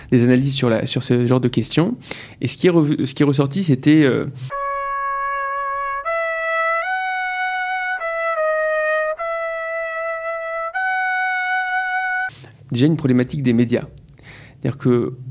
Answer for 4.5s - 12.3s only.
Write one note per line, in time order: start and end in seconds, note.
4.50 6.04 C#5
6.04 6.82 E5
6.82 7.99 F#5
8.00 8.36 E5
8.36 9.14 D#5
9.18 10.73 E5
10.73 12.29 F#5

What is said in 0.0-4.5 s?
des analyses sur, la, sur ce genre de questions, et ce qui est, ce qui est ressorti, c'était